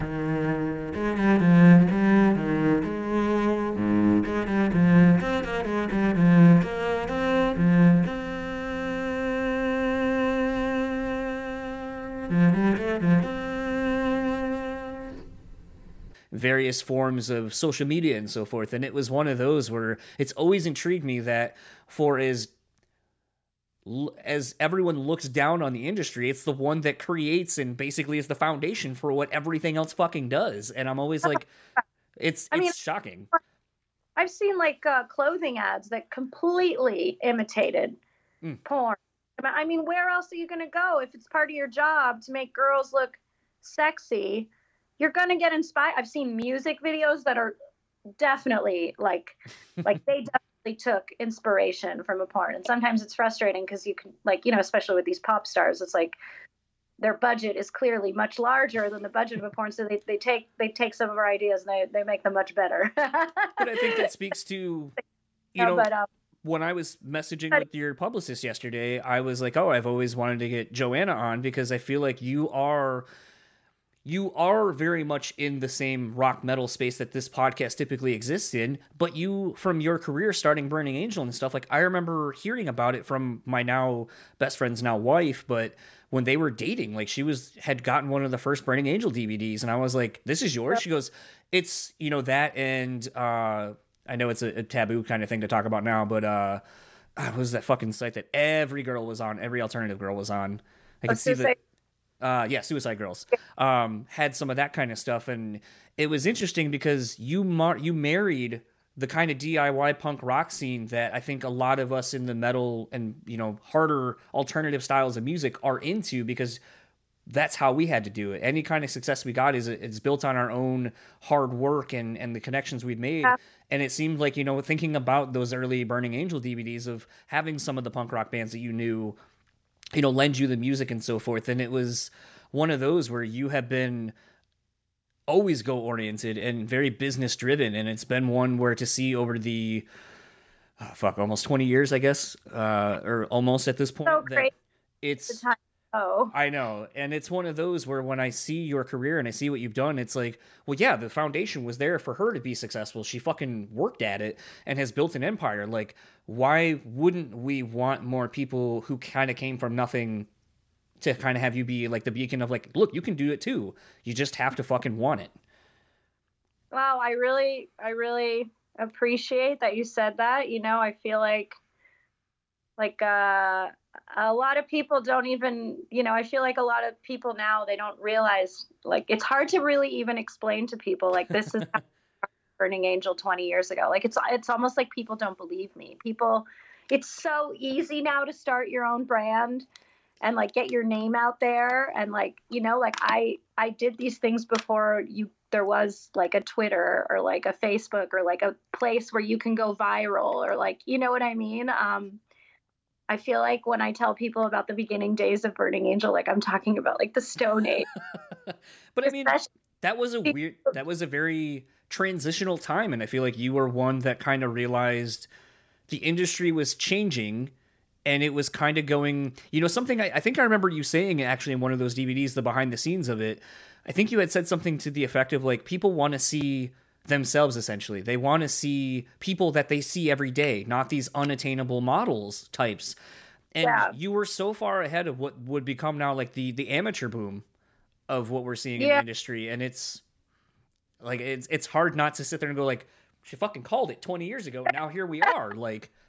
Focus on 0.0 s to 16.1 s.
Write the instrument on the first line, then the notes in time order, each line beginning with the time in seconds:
cello
0.00 D#3
0.94 G#3
1.17 G3
1.39 F3
1.90 G3
2.35 D#3
2.84 G#3
3.76 G#2
4.25 G#3
4.47 G3
4.73 F3
5.20 C4
5.44 A#3
5.64 G#3
5.91 G3
6.15 F3
6.61 A#3
7.08 C4
7.56 F3
8.06 C4
12.29 F3
12.53 G3
12.77 A3
13.00 F3
13.22 C4